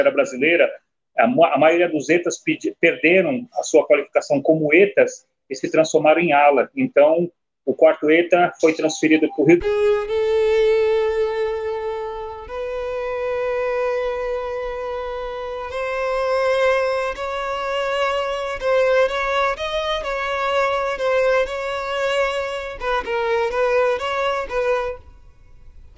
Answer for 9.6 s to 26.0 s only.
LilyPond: \new Staff \with { instrumentName = "violin" } { \time 4/4 \tempo 4 = 125 gis'4 a'2.~ | a'2 b'2~ | b'1~ | b'8. c''2. cis''16~ |
cis''2~ cis''8. c''4 cis''16~ | cis''8. dis''4 cis''2 c''16~ | c''8. cis''2~ cis''8. b'8 | ais'4 b'4 cis''4 b'4 | }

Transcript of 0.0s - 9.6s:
Aérea Brasileira, a, a maioria dos ETAs pedi, perderam a sua qualificação como ETAs e se transformaram em ala. Então, o quarto ETA foi transferido para o Rio